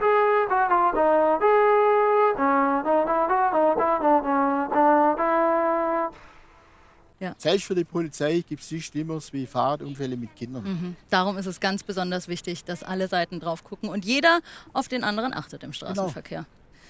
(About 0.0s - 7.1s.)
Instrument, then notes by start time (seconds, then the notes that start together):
trombone
0.00 G#4
0.49 F#4
0.69 F4
0.95 D#4
1.40 G#4
2.37 C#4
2.84 D#4
3.06 E4
3.29 F#4
3.52 D#4
3.78 E4
4.01 D4
4.23 C#4
4.73 D4
5.17 E4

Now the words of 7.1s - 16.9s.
Ja. Selbst für die Polizei gibt es nichts Schlimmeres wie Fahrradunfälle mit Kindern. Darum ist es ganz besonders wichtig, dass alle Seiten drauf gucken und jeder auf den anderen achtet im Straßenverkehr.